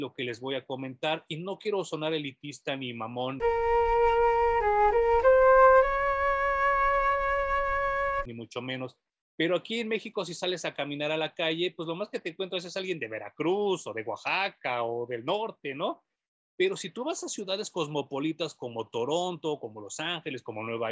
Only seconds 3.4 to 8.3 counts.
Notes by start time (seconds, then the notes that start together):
3.40 A#4
4.61 G#4
4.92 A#4
5.22 C5
5.82 C#5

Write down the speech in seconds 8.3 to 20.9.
ni mucho menos, pero aquí en México si sales a caminar a la calle, pues lo más que te encuentras es alguien de Veracruz o de Oaxaca o del norte, ¿no? Pero si tú vas a ciudades cosmopolitas como Toronto, como Los Ángeles, como Nueva